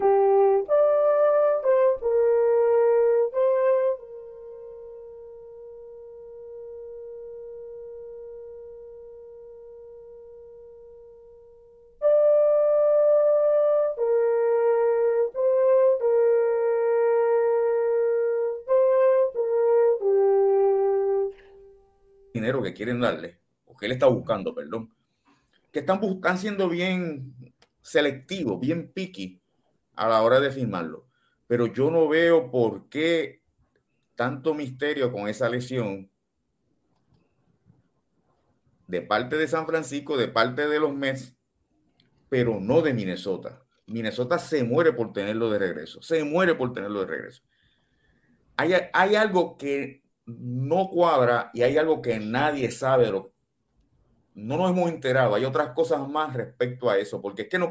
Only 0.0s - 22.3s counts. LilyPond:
\new Staff \with { instrumentName = "horn" } { \time 4/4 \tempo 4 = 90 g'4 d''4. c''8 ais'4~ | ais'4 c''4 ais'2~ | ais'1~ | ais'1~ |
ais'2 d''2~ | d''4 ais'2 c''4 | ais'1 | c''4 ais'4 g'2 | }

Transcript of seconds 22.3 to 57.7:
dinero que quieren darle, que él está buscando, perdón, que están, están siendo bien selectivos, bien picky a la hora de firmarlo. Pero yo no veo por qué tanto misterio con esa lesión de parte de San Francisco, de parte de los Mets, pero no de Minnesota. Minnesota se muere por tenerlo de regreso, se muere por tenerlo de regreso. Hay, hay algo que no cuadra y hay algo que nadie sabe, lo, no nos hemos enterado, hay otras cosas más respecto a eso, porque es que no